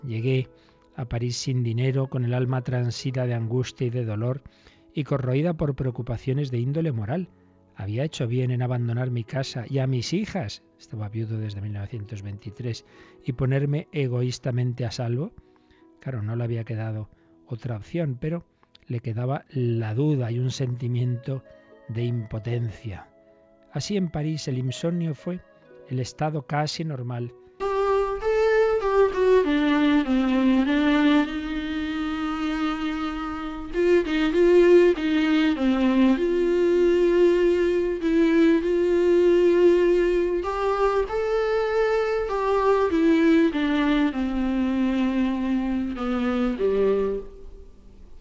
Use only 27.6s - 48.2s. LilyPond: \new Staff \with { instrumentName = "viola" } { \time 4/4 \tempo 4 = 98 g'4 a'4 g'8 fis'8 d'4 | c'4 d'4 dis'2~ | dis'2 f'8 dis'8 f'4 | dis'4 c'4 f'2~ |
f'4 e'4 f'2~ | f'4 g'4 a'2 | g'4 e'4 d'4 c'4~ | c'2 b4 g4 | }